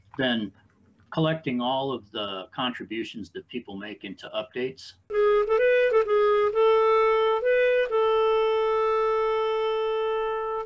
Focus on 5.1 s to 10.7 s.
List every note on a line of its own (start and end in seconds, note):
5.10 5.45 G#4
5.47 5.58 A4
5.58 5.91 B4
5.91 6.03 A4
6.05 6.51 G#4
6.52 7.42 A4
7.42 7.88 B4
7.89 10.66 A4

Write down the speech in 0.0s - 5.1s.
then collecting all of the contributions that people make into updates,